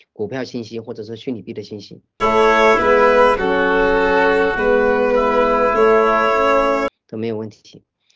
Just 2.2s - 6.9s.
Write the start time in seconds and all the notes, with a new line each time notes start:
2.20 A3 E4 C#5
2.77 G#3 B3 B4
3.36 F#3 C#4 F#4 A4
4.55 G#3 B3 B4
5.15 E4
5.72 A3 C#5
6.32 C#4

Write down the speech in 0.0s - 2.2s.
股票信息或者是虚拟币的信息